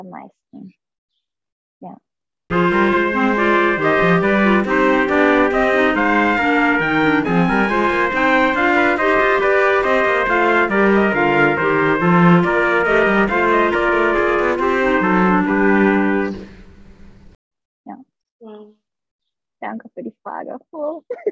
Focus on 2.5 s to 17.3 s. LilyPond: <<
  \new Staff \with { instrumentName = "trumpet" } { \time 4/4 \tempo 4 = 139 c''2 d''4 dis''4 | d''4 c''4 d''4 dis''4 | f''2 g''4 gis''4~ | gis''4 g''4 f''4 dis''4 |
d''4 dis''4 f''4 d''8 dis''8 | f''4 c''2 d''4 | dis''4 f''8 dis''8 d''2 | c''2 b'2 | }
  \new Staff \with { instrumentName = "trumpet" } { \time 4/4 gis'8 ais'8 c''2. | b'4 g'2. | c''4 ais'2 gis'8 ais'8 | c''2~ c''8 b'8 c''4 |
b'4 c''2 ais'4~ | ais'2 a'4 ais'4~ | ais'4 c''4 ais'4 gis'4 | g'4 a'4 g'2 | }
  \new Staff \with { instrumentName = "clarinet" } { \time 4/4 f'4. c'8 f'4 g'4~ | g'8 f'8 dis'4 d'4 c'8 dis'8~ | dis'4 d'4 dis'8 d'8 c'4 | f'4 dis'4 f'4 g'4~ |
g'2 f'4 g'4 | f'4 g'4 f'2 | g'4 f'2.~ | f'8 dis'4 d'2~ d'8 | }
  \new Staff \with { instrumentName = "cello" } { \time 4/4 f8 g8 gis2 dis8 f8 | g4 c'4 b4 c'4 | gis4 ais4 dis4 f8 g8 | gis8 ais8 c'4 d'4 dis'8 f'8 |
g'4 c'8 ais8 a4 g4 | d4 dis4 f4 ais4 | a8 g8 a4 ais8 a8 ais8 b8 | c'4 fis4 g2 | }
>>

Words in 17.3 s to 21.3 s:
Ja. Wow. Danke für die Frage. Oh.